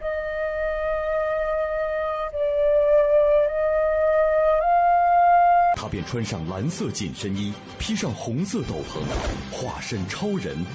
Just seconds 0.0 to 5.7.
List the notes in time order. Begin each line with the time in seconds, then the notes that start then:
0.00 D#5
2.32 D5
3.47 D#5
4.60 F5